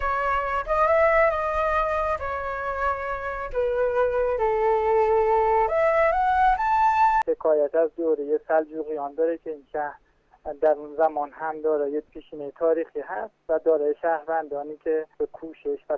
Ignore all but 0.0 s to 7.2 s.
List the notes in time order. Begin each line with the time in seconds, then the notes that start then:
0.00 C#5
0.66 D#5
0.87 E5
1.30 D#5
2.19 C#5
3.52 B4
4.38 A4
5.68 E5
6.12 F#5
6.57 A5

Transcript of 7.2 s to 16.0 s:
حکایت از دوره سلجوقیان داره که این شهر در اون زمان هم دارای پیشینه تاریخی هست و دارای شهروندانی که به کوشش و